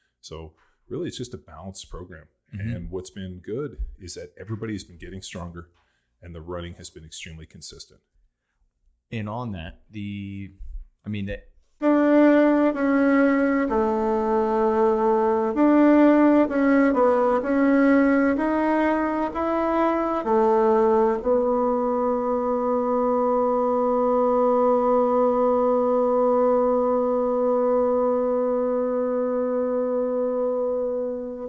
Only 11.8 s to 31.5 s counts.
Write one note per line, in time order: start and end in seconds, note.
11.81 12.74 D4
12.74 13.67 C#4
13.69 15.54 A3
15.54 16.48 D4
16.49 16.93 C#4
16.93 17.40 B3
17.42 18.36 C#4
18.36 19.30 D#4
19.34 20.24 E4
20.24 21.18 A3
21.22 31.49 B3